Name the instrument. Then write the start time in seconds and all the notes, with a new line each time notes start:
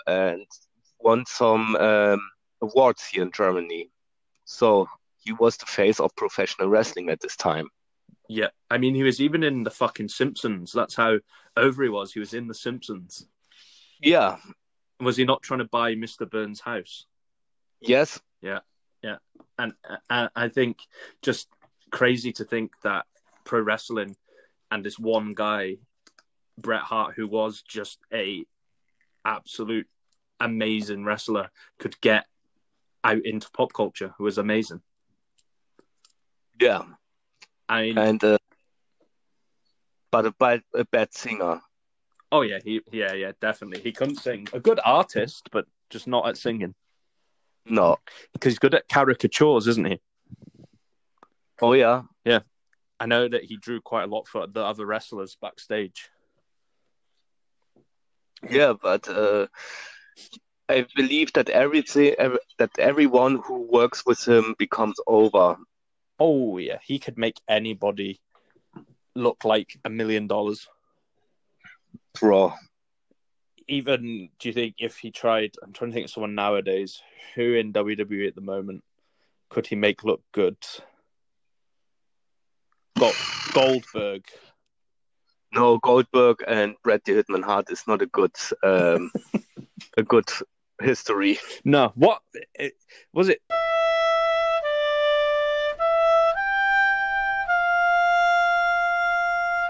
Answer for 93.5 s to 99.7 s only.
clarinet
93.50 E5
94.61 D5
95.78 E5
96.34 G5
97.46 F5